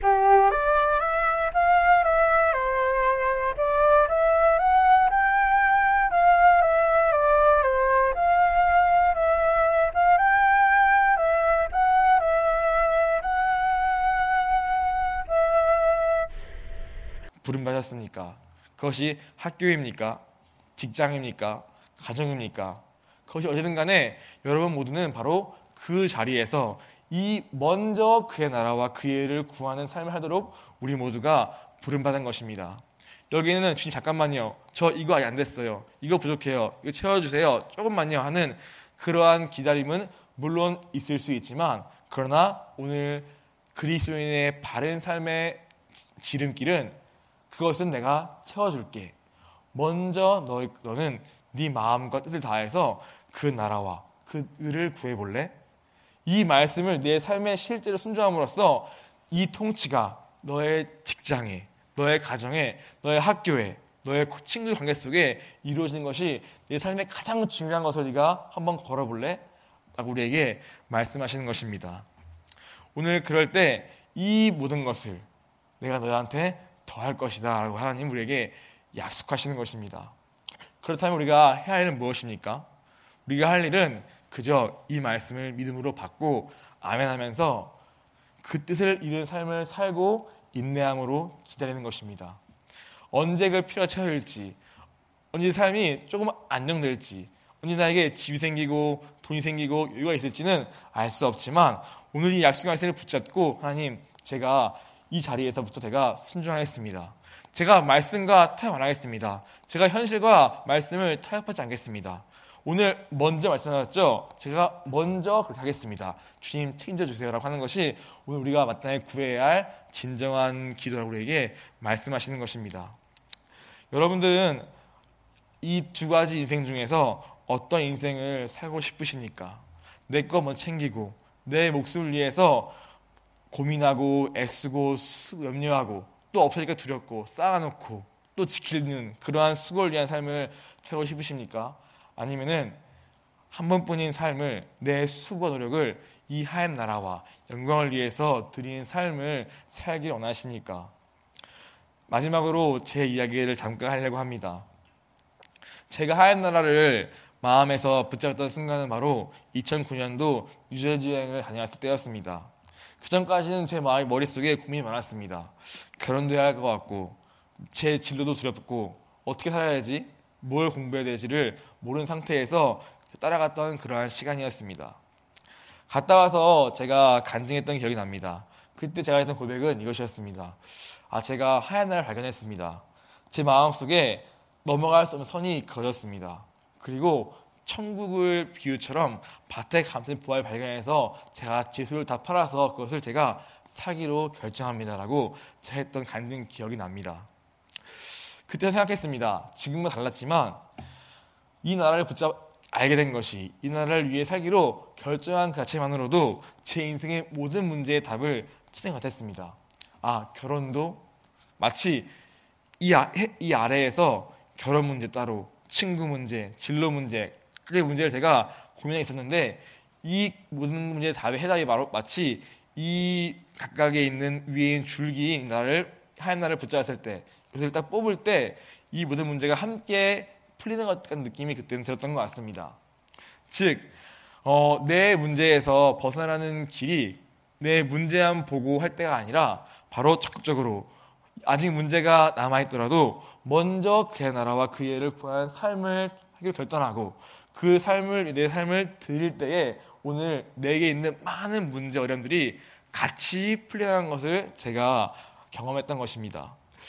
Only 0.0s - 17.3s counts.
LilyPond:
\new Staff \with { instrumentName = "flute" } { \time 4/4 \tempo 4 = 118 g'4 d''4 e''4 f''4 | e''4 c''2 d''4 | e''4 fis''4 g''2 | f''4 e''4 d''4 c''4 |
f''2 e''4. f''8 | g''2 e''4 fis''4 | e''2 fis''2~ | fis''2 e''2 | }